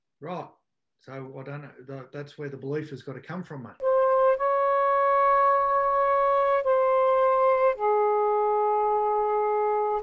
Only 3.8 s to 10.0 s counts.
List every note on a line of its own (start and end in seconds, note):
3.80 4.37 C5
4.37 6.63 C#5
6.63 7.75 C5
7.75 10.01 G#4